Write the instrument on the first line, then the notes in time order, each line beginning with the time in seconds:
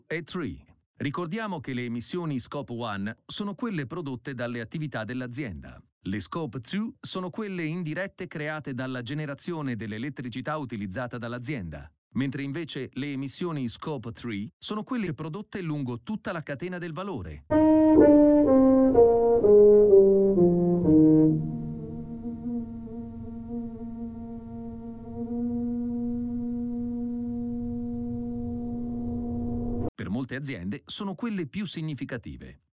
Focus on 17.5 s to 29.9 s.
tuba
17.50 D#4
17.99 D4
18.45 C4
18.93 A#3
19.42 G#3
19.88 G3
20.36 F3
20.84 D#3
21.29 A#3